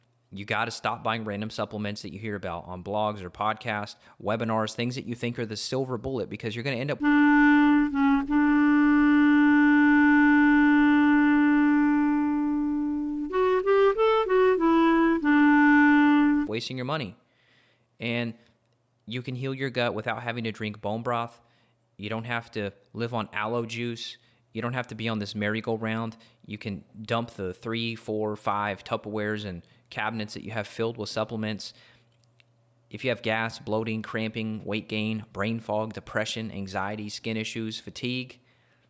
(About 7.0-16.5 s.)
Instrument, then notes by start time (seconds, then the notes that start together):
clarinet
7.00 D4
7.90 C#4
8.28 D4
13.30 F#4
13.63 G4
13.95 A4
14.26 F#4
14.57 E4
15.20 D4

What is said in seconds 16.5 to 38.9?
wasting your money. And you can heal your gut without having to drink bone broth. You don't have to live on aloe juice. You don't have to be on this merry-go-round. You can dump the three, four, five Tupperwares and cabinets that you have filled with supplements. If you have gas, bloating, cramping, weight gain, brain fog, depression, anxiety, skin issues, fatigue,